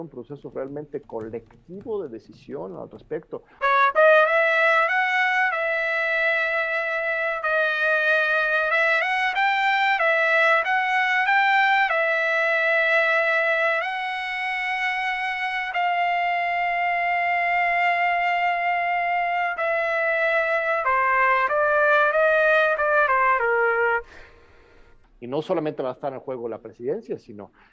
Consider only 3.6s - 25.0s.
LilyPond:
\new Staff \with { instrumentName = "trumpet" } { \time 4/4 \tempo 4 = 94 cis''8 dis''8 e''4 fis''4 e''4~ | e''2 dis''2 | e''8 fis''8 g''4 e''4 fis''4 | g''4 e''2. |
fis''2. f''4~ | f''1~ | f''4 e''2 c''4 | d''4 dis''4 d''8 c''8 ais'4 | }